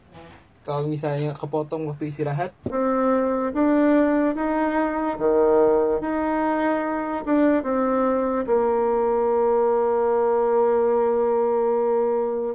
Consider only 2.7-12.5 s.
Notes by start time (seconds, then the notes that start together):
2.70 C4
3.53 D4
4.35 D#4
5.18 D#3
6.00 D#4
7.25 D4
7.63 C4
8.46 A#3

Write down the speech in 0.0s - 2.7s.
kalau misalnya kepotong waktu istirahat